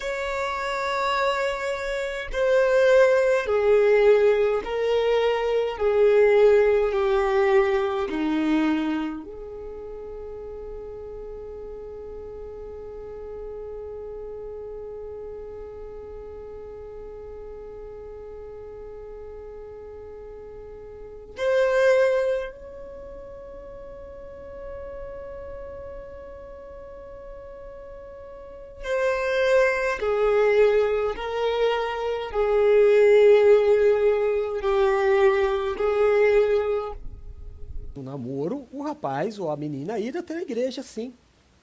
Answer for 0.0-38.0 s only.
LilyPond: \new Staff \with { instrumentName = "violin" } { \time 4/4 \tempo 4 = 52 cis''2 c''4 gis'4 | ais'4 gis'4 g'4 dis'4 | gis'1~ | gis'1~ |
gis'2~ gis'8 c''4 cis''8~ | cis''1~ | cis''4 c''4 gis'4 ais'4 | gis'2 g'4 gis'4 | }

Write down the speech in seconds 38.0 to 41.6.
um namoro, o rapaz ou a menina ir até a igreja, sim.